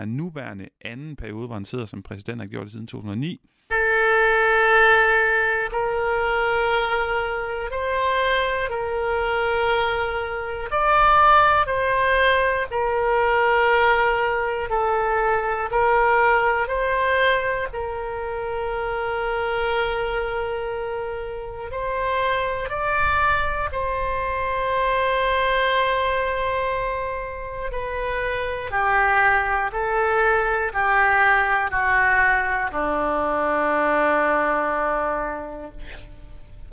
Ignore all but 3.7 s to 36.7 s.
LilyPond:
\new Staff \with { instrumentName = "oboe" } { \time 4/4 \tempo 4 = 60 a'2 ais'2 | c''4 ais'2 d''4 | c''4 ais'2 a'4 | ais'4 c''4 ais'2~ |
ais'2 c''4 d''4 | c''1 | b'4 g'4 a'4 g'4 | fis'4 d'2. | }